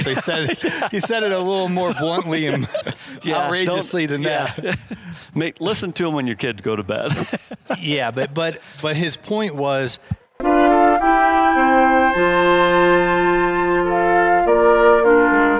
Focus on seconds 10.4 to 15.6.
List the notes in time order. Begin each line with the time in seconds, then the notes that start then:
10.40 D4 F4 B4 F5
10.69 A4
10.99 E4 G4 G5
11.54 C4 C5
12.12 F3 F4 A5
13.84 A4 F5
14.45 A#3 A#4 D5
15.03 D4 F4 A#4
15.31 G#3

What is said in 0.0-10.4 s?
He said it, he said it a little more bluntly and Yeah, outrageously than that. Make, listen to him when your kids go to bed. yeah, but but but his point was